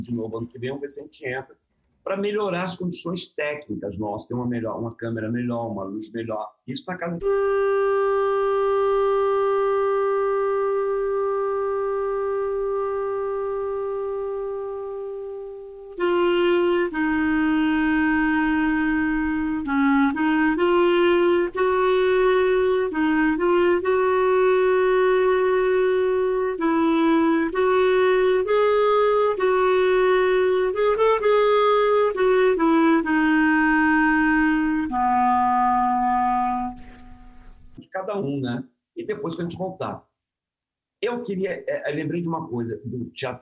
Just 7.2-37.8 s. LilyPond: \new Staff \with { instrumentName = "clarinet" } { \time 4/4 \tempo 4 = 65 g'1~ | g'1~ | g'4. f'4 dis'4.~ | dis'4. cis'8 dis'8 f'4 fis'8~ |
fis'4 dis'8 f'8 fis'2~ | fis'4 e'4 fis'4 gis'4 | fis'4. gis'16 a'16 gis'4 fis'8 e'8 | dis'2 b2 | }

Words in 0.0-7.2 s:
de novo ano que vem, vamos ver se a gente entra, para melhorar as condições técnicas nossas, ter uma, melhor, uma câmera melhor, uma luz melhor. Isso na casa